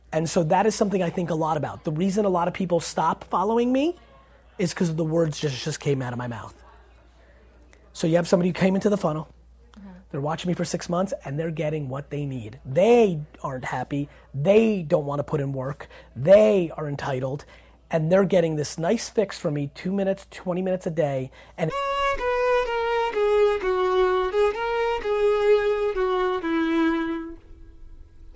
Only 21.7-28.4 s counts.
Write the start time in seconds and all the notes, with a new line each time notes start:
21.70 C#5
22.19 B4
22.65 A#4
23.13 G#4
23.62 F#4
24.31 G#4
24.54 A#4
25.02 G#4
25.95 F#4
26.42 E4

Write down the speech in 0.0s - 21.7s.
And so that is something I think a lot about. The reason a lot of people stop following me is because the words just, just came out of my mouth. So you have somebody who came into the funnel, mm-hmm. they're watching me for six months, and they're getting what they need. They aren't happy. They don't want to put in work. They are entitled. And they're getting this nice fix from me two minutes, 20 minutes a day, and